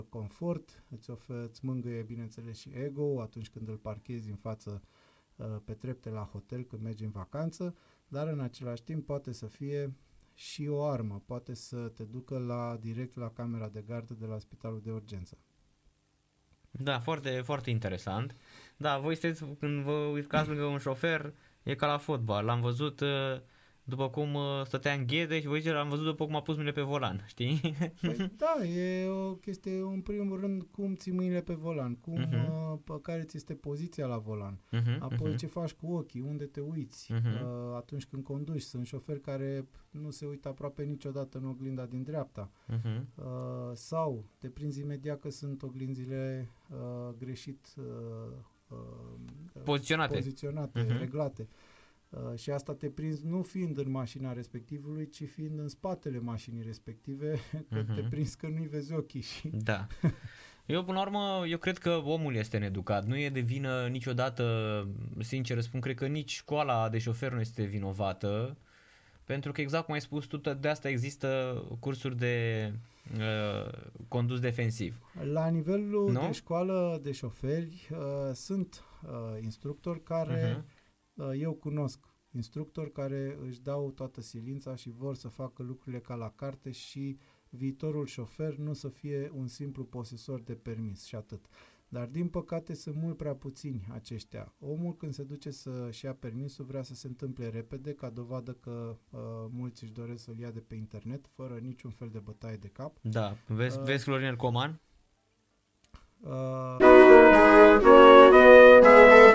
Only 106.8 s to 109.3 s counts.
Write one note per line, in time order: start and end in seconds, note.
106.80 107.06 B3
106.80 107.79 D#4
106.80 107.29 F#4
106.80 107.83 B4
107.07 107.30 A#3
107.30 107.81 G#3
107.30 107.80 G#4
107.80 108.31 A#3
107.80 108.32 C#4
107.80 108.82 F#4
107.80 108.31 C#5
108.31 108.81 B3
108.31 109.34 B3
108.31 108.82 D#5
108.81 109.32 G#3
108.81 109.07 G#4
108.81 109.34 E5
109.10 109.34 A4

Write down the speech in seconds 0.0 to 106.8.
confort, îți, oferă, îți mângâie, bineînțeles, și ego atunci când îl parchezi în față uh, pe trepte la hotel când mergi în vacanță, dar în același timp poate să fie și o armă, poate să te ducă la direct la camera de gardă de la spitalul de urgență. Da, foarte, foarte interesant. Da, voi sunteți, când vă uitați lângă un șofer, e ca la fotbal. L-am văzut uh, după cum uh, stătea în ghede și voi zice, l-am văzut după cum a pus mâinile pe volan, știi? Păi, da, e o chestie, în primul rând, cum ții mâinile pe volan, cum, uh-huh. uh, pe care ți este poziția la volan, uh-huh, apoi uh-huh. ce faci cu ochii, unde te uiți, uh-huh. uh, atunci când conduci. Sunt șoferi care nu se uită aproape niciodată în oglinda din dreapta. Uh-huh. Uh, sau te prinzi imediat că sunt oglinzile uh, greșit uh, uh, poziționate, poziționate uh-huh. reglate. Uh, și asta te prinzi nu fiind în mașina respectivului, ci fiind în spatele mașinii respective, că uh-huh. te mhm. prinzi că nu-i vezi ochii. Și... Da. Eu, până la urmă, eu cred că omul este needucat. Nu e de vină niciodată, sincer spun, cred că nici școala de șofer nu este vinovată, pentru că exact cum ai spus tu, de asta există cursuri de uh, condus defensiv. La nivelul nu? de școală de șoferi uh, sunt uh, instructori care uh-huh Uh, eu cunosc instructori care își dau toată silința și vor să facă lucrurile ca la carte și viitorul șofer nu să fie un simplu posesor de permis și atât. Dar din păcate sunt mult prea puțini aceștia. Omul când se duce să-și ia permisul vrea să se întâmple repede ca dovadă că uh, mulți își doresc să-l ia de pe internet fără niciun fel de bătaie de cap. Da, vezi, uh, vezi Florin Coman? Uh,